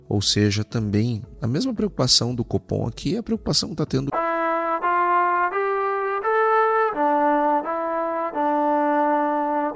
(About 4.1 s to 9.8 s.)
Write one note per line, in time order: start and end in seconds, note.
4.13 4.82 E4
4.82 5.51 F4
5.51 6.22 G4
6.22 6.93 A4
6.93 7.64 D4
7.64 8.33 E4
8.33 9.74 D4